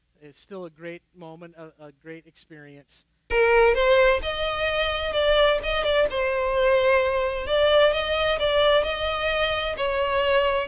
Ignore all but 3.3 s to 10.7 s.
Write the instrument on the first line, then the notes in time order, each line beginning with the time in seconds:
violin
3.30 A#4
3.74 C5
4.22 D#5
5.13 D5
5.63 D#5
5.83 D5
6.10 C5
7.46 D5
7.92 D#5
8.39 D5
8.83 D#5
9.76 C#5